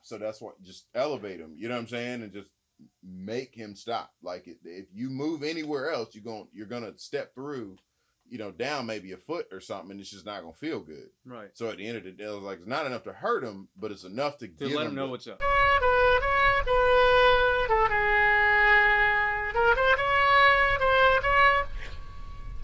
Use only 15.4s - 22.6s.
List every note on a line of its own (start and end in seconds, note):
15.40 15.81 C#5
15.81 16.20 B4
16.20 16.62 C#5
16.66 17.68 B4
17.68 17.89 A4
17.89 19.54 G#4
19.54 19.75 A#4
19.76 19.96 C5
19.96 20.79 C#5
20.79 21.21 C5
21.22 21.63 C#5